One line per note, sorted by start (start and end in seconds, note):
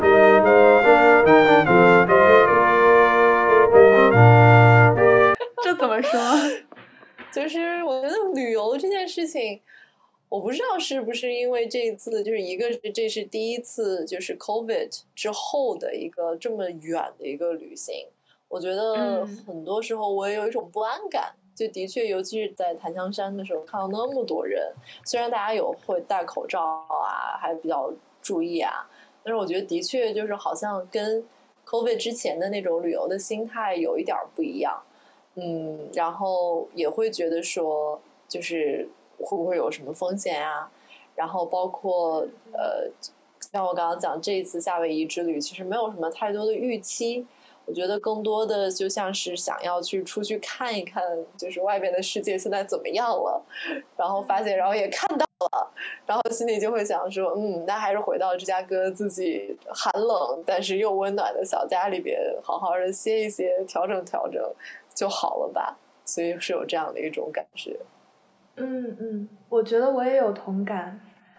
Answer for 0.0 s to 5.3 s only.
0.00 0.40 G3
0.00 0.82 D#4
0.00 0.43 A#4
0.00 0.43 D#5
0.40 0.82 G#3
0.40 0.83 C5
0.40 1.25 F5
0.83 1.23 A#3
0.83 1.24 D4
0.83 1.65 A#4
1.23 1.64 D#3
1.23 1.44 D#4
1.23 1.65 G5
1.45 1.65 D4
1.65 2.07 F3
1.65 2.06 C4
1.65 2.07 A4
1.65 2.06 F5
2.07 2.26 G3
2.07 3.70 F4
2.07 2.46 C5
2.07 2.46 D#5
2.26 2.46 A3
2.46 3.48 A#3
2.46 5.34 A#4
2.46 3.70 D5
3.48 3.68 A3
3.70 4.12 G3
3.70 3.90 A#3
3.70 4.11 D#5
3.94 4.14 C4
4.11 4.94 A#2
4.11 4.96 D4
4.11 4.93 F5
4.94 5.35 A#3
4.94 5.35 G4
4.94 5.35 D5